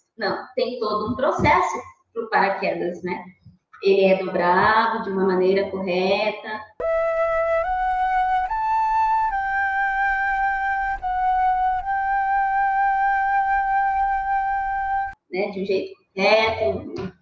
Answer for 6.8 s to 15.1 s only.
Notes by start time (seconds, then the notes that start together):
6.80 E5
7.63 F#5
8.47 A5
9.30 G5
10.99 F#5
11.81 G5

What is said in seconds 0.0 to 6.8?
Não, tem todo um processo para o paraquedas, né? Ele é dobrado de uma maneira correta,